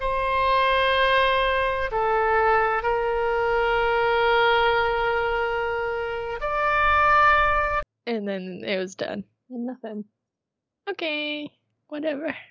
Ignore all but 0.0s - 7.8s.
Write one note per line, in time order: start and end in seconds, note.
0.00 1.90 C5
1.91 2.82 A4
2.82 6.39 A#4
6.40 7.83 D5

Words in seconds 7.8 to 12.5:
and then it was done. Nothing. Okay, whatever.